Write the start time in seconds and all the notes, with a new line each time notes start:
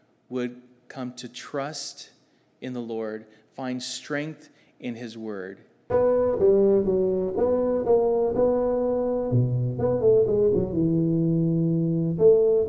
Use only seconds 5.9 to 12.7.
5.90 B3
6.39 G3
6.85 F#3
7.36 B3
7.85 A#3
8.35 B3
9.31 B2
9.78 B3
10.01 A3
10.27 G#3
10.54 F#3
10.72 E3
12.18 A3